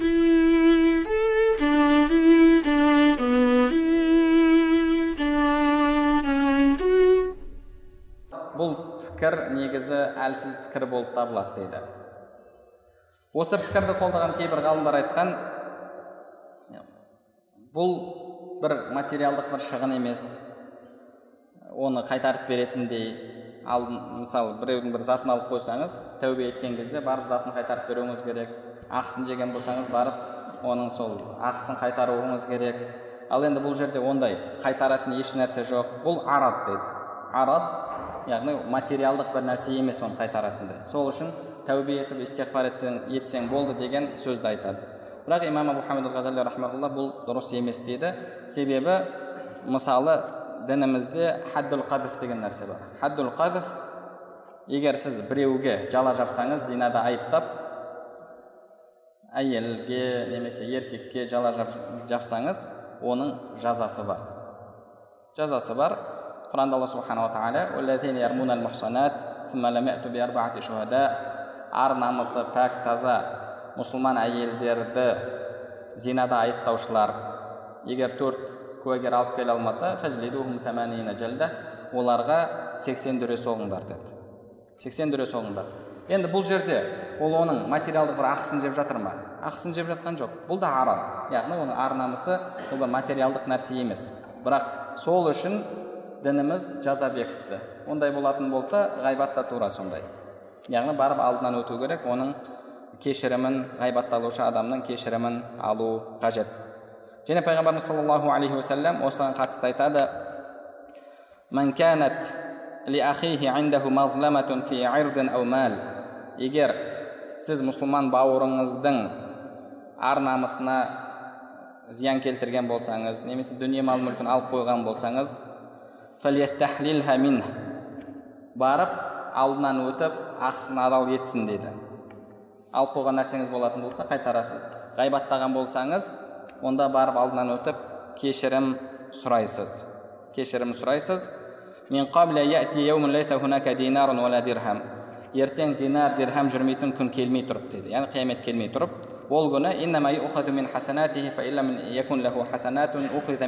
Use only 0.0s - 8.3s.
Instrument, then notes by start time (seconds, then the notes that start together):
viola
0.00 E4
1.05 A4
1.59 D4
2.09 E4
2.64 D4
3.18 B3
3.71 E4
5.17 D4
6.23 C#4
6.79 F#4